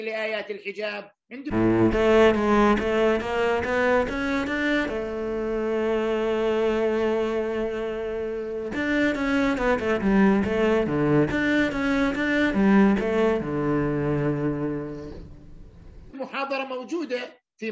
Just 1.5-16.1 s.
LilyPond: \new Staff \with { instrumentName = "cello" } { \time 4/4 \tempo 4 = 141 a,4 a4 gis4 a4 | ais4 b4 cis'4 d'4 | a1~ | a1~ |
a4 d'4 cis'4 b8 a8 | g4 a4 d4 d'4 | cis'4 d'4 g4 a4 | d1 | }